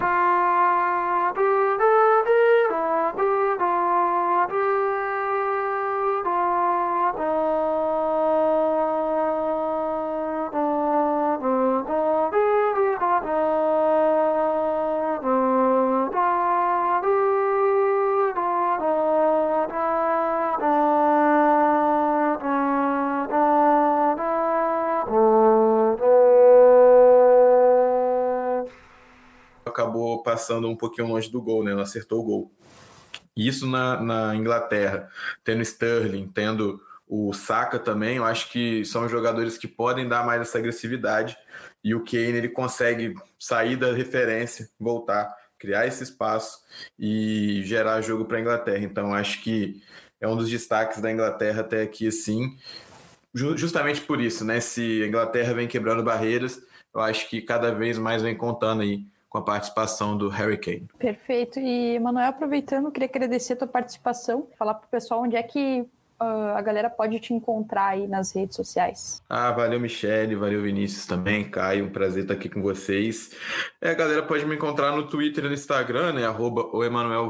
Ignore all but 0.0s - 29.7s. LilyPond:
\new Staff \with { instrumentName = "trombone" } { \time 4/4 \tempo 4 = 67 f'4. g'8 a'8 ais'8 e'8 g'8 | f'4 g'2 f'4 | dis'2.~ dis'8. d'16~ | d'8. c'8 dis'8 gis'8 g'16 f'16 dis'4~ dis'16~ |
dis'4 c'4 f'4 g'4~ | g'8 f'8 dis'4 e'4 d'4~ | d'4 cis'4 d'4 e'4 | a4 b2. | }